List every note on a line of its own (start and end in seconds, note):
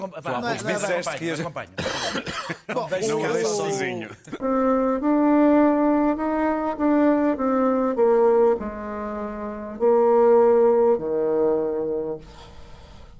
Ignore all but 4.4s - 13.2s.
4.40 5.00 C4
5.01 6.16 D4
6.16 6.76 D#4
6.77 7.37 D4
7.37 7.95 C4
7.95 8.55 A#3
8.59 9.78 G#3
9.78 10.97 A#3
10.97 12.17 D#3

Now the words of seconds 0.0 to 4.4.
vá, não, não, que acompanho. Bom, Não o- deixes sozinho.